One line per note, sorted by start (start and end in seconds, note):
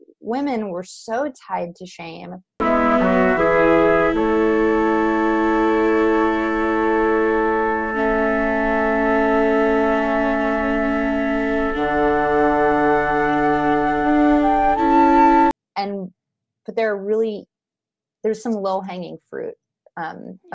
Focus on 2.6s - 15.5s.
2.60 2.99 G#3
2.60 3.36 B3
2.60 2.98 E4
2.60 4.14 E5
3.00 3.34 F#3
3.00 3.38 F#4
3.34 4.10 E3
3.34 7.93 E4
3.34 4.14 G#4
4.13 11.72 A3
4.13 15.51 A4
4.13 7.95 C#5
7.93 11.73 C#4
7.93 11.74 E5
11.74 14.03 D3
11.74 14.77 D4
11.74 14.40 F#5
14.03 14.77 D4
14.41 14.75 G5
14.75 15.51 C#4
14.75 15.51 E4
14.75 15.51 A5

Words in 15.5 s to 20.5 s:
and but there are really there's some low hanging fruit um, yeah.